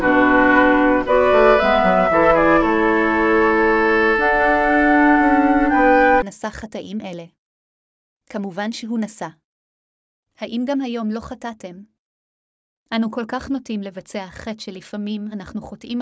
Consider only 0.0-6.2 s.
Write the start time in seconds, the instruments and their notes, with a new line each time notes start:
0.00 bassoon B2, clarinet D4, oboe F#4, flute B4
1.05 bassoon B3, clarinet F#4, oboe B4, flute D5
1.31 bassoon A3
1.59 bassoon G#3, clarinet B3, flute E5
1.83 bassoon F#3
2.10 bassoon E3, clarinet E4, oboe A4
2.34 oboe G#4, flute D5
2.60 bassoon A3, oboe A4, flute C#5
4.16 clarinet D4, bassoon D4, flute F#5
5.19 bassoon C#4
5.69 bassoon B3, oboe B4, flute G5